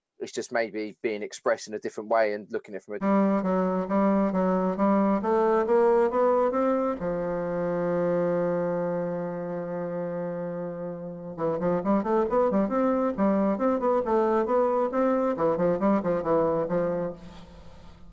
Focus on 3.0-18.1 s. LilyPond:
\new Staff \with { instrumentName = "bassoon" } { \time 4/4 \tempo 4 = 136 g4 fis4 g4 fis4 | g4 a4 ais4 b4 | c'4 f2.~ | f1~ |
f2. e8 f8 | g8 a8 b8 g8 c'4 g4 | c'8 b8 a4 b4 c'4 | e8 f8 g8 f8 e4 f4 | }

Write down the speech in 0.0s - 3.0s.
it's just maybe being expressed in a different way and looking at it from a